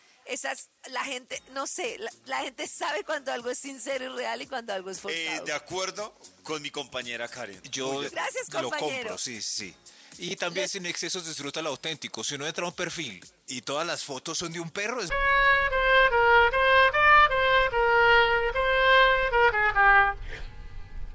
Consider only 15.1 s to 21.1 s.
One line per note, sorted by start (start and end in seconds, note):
15.10 15.70 C#5
15.71 16.10 C5
16.10 16.51 A#4
16.51 16.92 C5
16.92 17.29 D5
17.29 17.69 C5
17.72 18.52 A#4
18.54 19.31 C5
19.31 19.51 A#4
19.52 19.72 G#4
19.75 20.15 G4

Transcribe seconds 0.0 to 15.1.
esas la gente, no sé, la, la gente sabe cuando algo es sincero y real y cuando algo es Eh, forzado. de acuerdo con mi compañera Karen. Yo Gracias, lo compañero. compro, sí, sí. Y también sin excesos disfruta lo auténtico. Si uno entra a un perfil y todas las fotos son de un perro, es